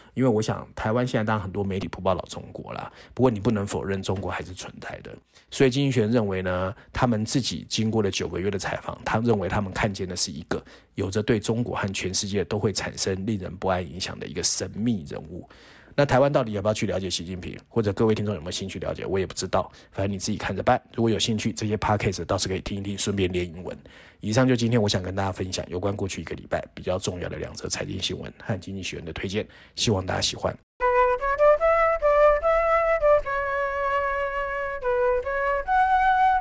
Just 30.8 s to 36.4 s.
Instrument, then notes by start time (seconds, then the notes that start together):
flute
30.80 B4
31.19 C#5
31.37 D5
31.59 E5
32.01 D5
32.41 E5
33.00 D5
33.25 C#5
34.81 B4
35.24 C#5
35.64 F#5